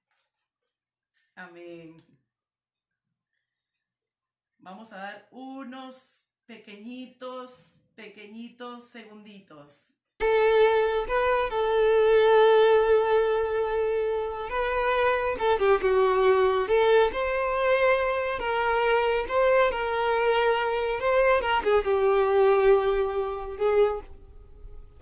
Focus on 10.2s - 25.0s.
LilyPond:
\new Staff \with { instrumentName = "violin" } { \time 4/4 \tempo 4 = 139 a'2 b'4 a'4~ | a'1~ | a'2 b'2 | a'8 g'8 fis'2 a'4 |
c''2. ais'4~ | ais'4 c''4 ais'2~ | ais'4 c''4 ais'8 gis'8 g'4~ | g'2. gis'4 | }